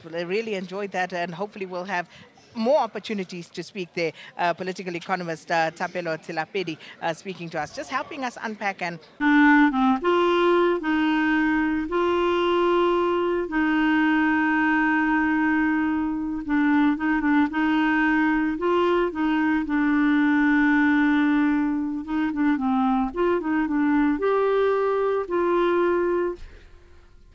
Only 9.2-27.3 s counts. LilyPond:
\new Staff \with { instrumentName = "clarinet" } { \time 4/4 \tempo 4 = 112 d'4 c'8 f'4. dis'4~ | dis'4 f'2. | dis'1~ | dis'4. d'4 dis'8 d'8 dis'8~ |
dis'4. f'4 dis'4 d'8~ | d'1 | dis'8 d'8 c'4 f'8 dis'8 d'4 | g'2 f'2 | }